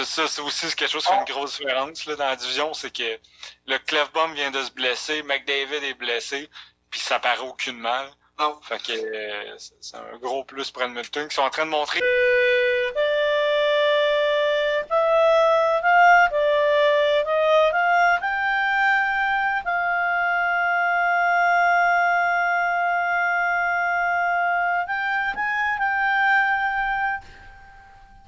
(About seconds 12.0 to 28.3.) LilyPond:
\new Staff \with { instrumentName = "clarinet" } { \time 4/4 \tempo 4 = 126 b'2 d''2~ | d''2 e''2 | f''4 d''2 dis''4 | f''4 g''2. |
f''1~ | f''1~ | f''2. g''4 | gis''4 g''2. | }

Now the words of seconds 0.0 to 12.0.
ça, c'est aussi quelque chose qui fait une grosse différence là, dans la division, c'est que le Clefbaum vient de se blesser, McDavid est blessé, puis ça paraît aucunement. Non. Fait que euh, c'est c'est un gros plus pour Edmonton, qui sont en train de montrer